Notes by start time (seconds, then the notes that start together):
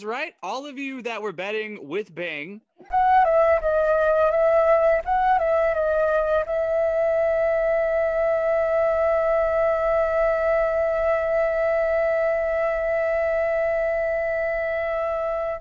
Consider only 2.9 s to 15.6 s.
2.90 F#5
3.24 E5
3.61 D#5
4.31 E5
5.04 F#5
5.38 E5
5.74 D#5
6.46 E5